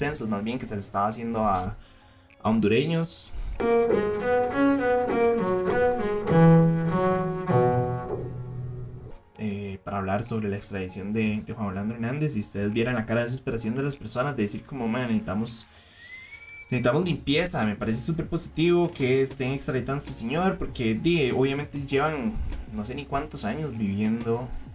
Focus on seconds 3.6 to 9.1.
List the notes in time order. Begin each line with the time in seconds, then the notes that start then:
3.60 A#3
3.92 G#3
4.21 B3
4.52 C#4
4.78 B3
5.11 A#3
5.38 F#3
5.72 B3
5.98 G#3
6.30 E3
6.91 F#3
7.50 B2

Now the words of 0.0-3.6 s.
censos más bien que se le estaba haciendo a, a hondureños